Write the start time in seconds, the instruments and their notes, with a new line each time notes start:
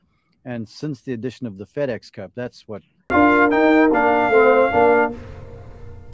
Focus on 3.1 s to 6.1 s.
3.10 tuba D4, trombone F4, horn A#4, trumpet F5
3.50 trombone D#4, tuba D#4, trumpet G5
3.91 tuba A#3, trombone D4, trumpet F5
4.29 tuba A3, trombone C4, horn C5
4.71 tuba A#3, trombone D4, horn A#4